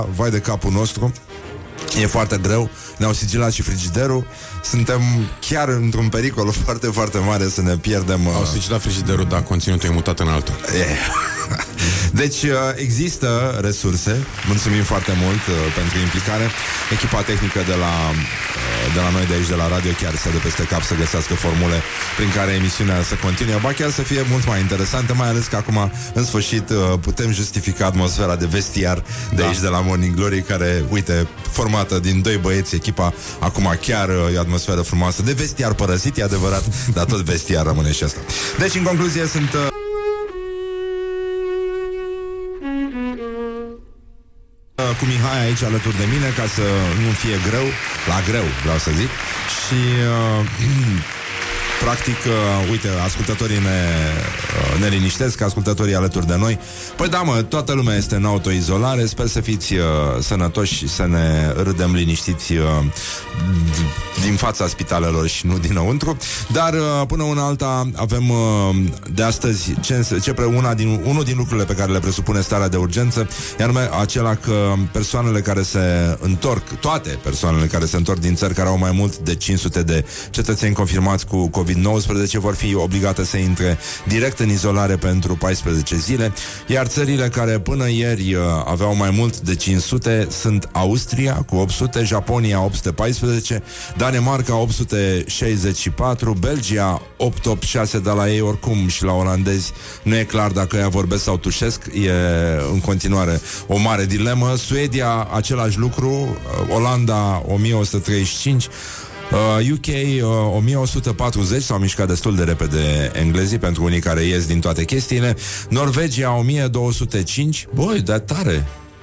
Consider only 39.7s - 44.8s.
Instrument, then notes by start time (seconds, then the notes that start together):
viola
39.70 G#4
40.29 F#4
42.61 C#4
42.93 B3
43.18 A#3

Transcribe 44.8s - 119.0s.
cu Mihai aici alături de mine Ca să nu fie greu, la greu, vreau să zic. Și uh, Practic, uh, uite, ascultătorii ne, uh, ne liniștesc, ascultătorii alături de noi. Păi da, mă, toată lumea este în autoizolare, sper să fiți uh, sănătoși și să ne râdem liniștiți uh, din fața spitalelor și nu dinăuntru. Dar uh, până una alta avem uh, de astăzi ce, ce pre, una din, unul din lucrurile pe care le presupune starea de urgență, iar acela că persoanele care se întorc, toate persoanele care se întorc din țări care au mai mult de 500 de cetățeni confirmați cu COVID COVID-19 vor fi obligate să intre direct în izolare pentru 14 zile, iar țările care până ieri uh, aveau mai mult de 500 sunt Austria cu 800, Japonia 814, Danemarca 864, Belgia 886, dar la ei oricum și la olandezi nu e clar dacă ea vorbesc sau tușesc, e în continuare o mare dilemă. Suedia același lucru, uh, Olanda 1135, Uh, UK uh, 1140 s-au mișcat destul de repede englezii pentru unii care ies din toate chestiile. Norvegia 1205. Băi, dar tare.